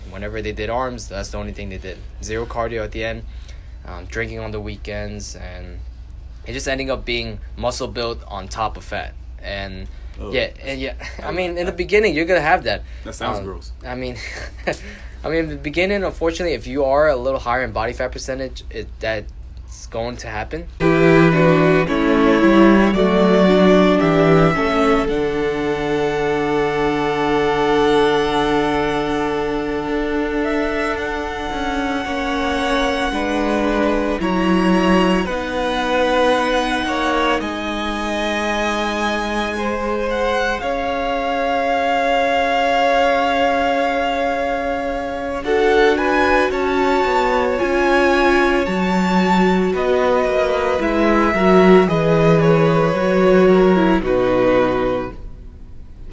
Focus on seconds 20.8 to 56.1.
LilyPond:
<<
  \new Staff \with { instrumentName = "violin" } { \time 4/4 \tempo 4 = 56 b'4 cis''4 d''4 e''4 | fis''1~ | fis''4 e''8 fis''2~ fis''8~ | fis''8 ais''4 fis''2 gis''8~ |
gis''2 fis''8 f''4.~ | f''2. fis''8 gis''8 | a''4 gis''4 a''4 dis''4 | e''4 dis''8 cis''4. b'4 | }
  \new Staff \with { instrumentName = "violin" } { \time 4/4 g'8 fis'8 e'4 fis'4 g'8 a'8~ | a'1~ | a'2~ a'8 cis''4 b'8~ | b'8 cis''4 b'4. cis''8 dis''8~ |
dis''4. c''4 cis''4.~ | cis''2. a'8 b'8 | cis''2. b'4~ | b'8 ais'8 b'4. ais'8 fis'4 | }
  \new Staff \with { instrumentName = "viola" } { \time 4/4 e'8 d'8 cis'8 e'8 a8 d'4 cis'8 | d'1~ | d'2~ d'8 cis'4 d'8~ | d'8 e'4 dis'2~ dis'8~ |
dis'4. gis'2~ gis'8~ | gis'2. fis'4~ | fis'4 f'4 fis'2 | e'8 fis'8 gis'4 fis'8. e'16 dis'4 | }
  \new Staff \with { instrumentName = "cello" } { \time 4/4 e4 a8 g8 fis4 e8 a8 | d1~ | d8 d'4. cis'8 ais4 gis8~ | gis8 fis4 b4. ais8 gis8~ |
gis2~ gis8 cis'4.~ | cis'2. d'4 | cis'8 b8 cis'4 fis4 b8 ais8 | gis8 fis8 e4 fis4 b,4 | }
>>